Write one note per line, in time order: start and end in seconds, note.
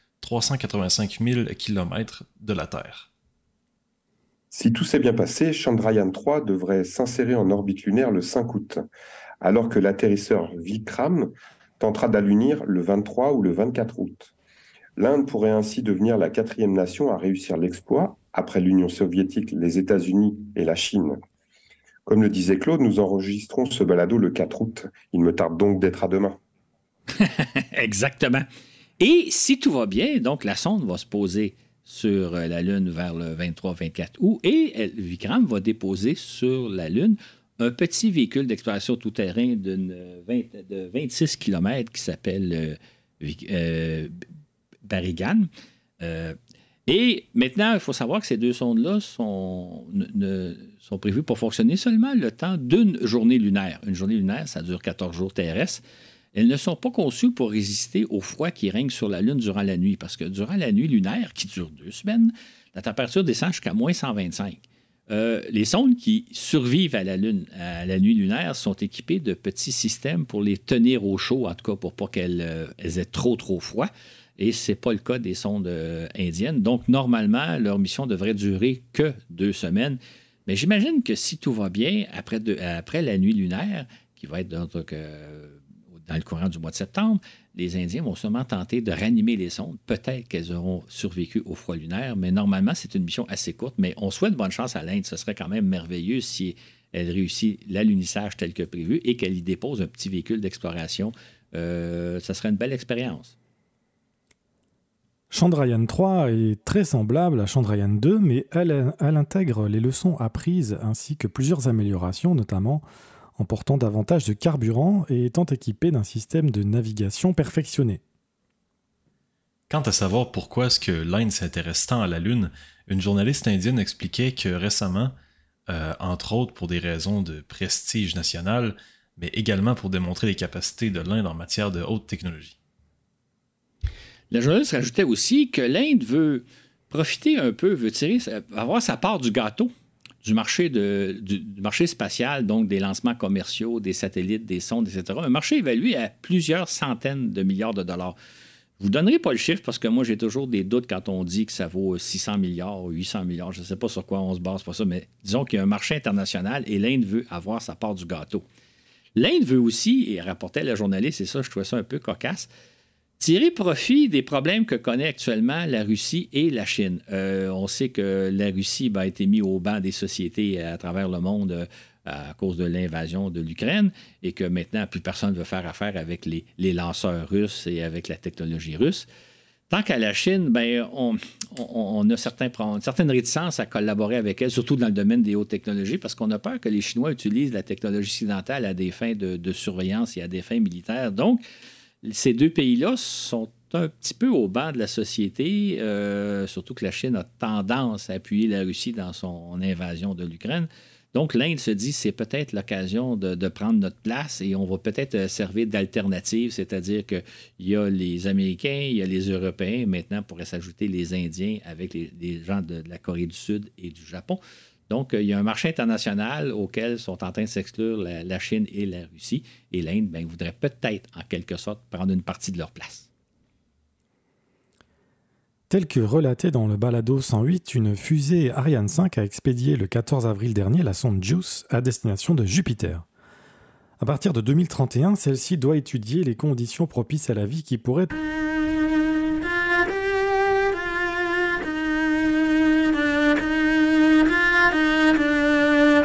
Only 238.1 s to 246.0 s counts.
238.10 239.42 D#4
239.42 239.86 F4
239.89 240.73 G4
240.73 241.61 F4
241.63 242.93 D#4
242.93 243.37 D4
243.39 244.28 D#4
244.28 244.72 F4
244.72 245.16 D#4
245.16 246.05 D4